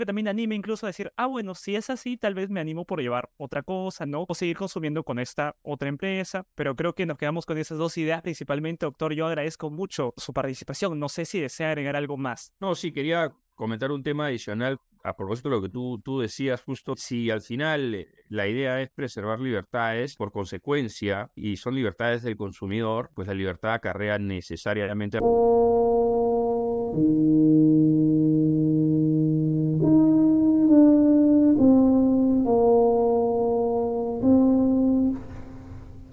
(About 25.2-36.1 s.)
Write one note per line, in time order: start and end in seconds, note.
25.20 26.92 A#3
26.92 29.79 D#3
29.82 30.67 D#4
30.67 31.56 D4
31.58 32.45 C4
32.45 34.21 A#3
34.22 35.10 C4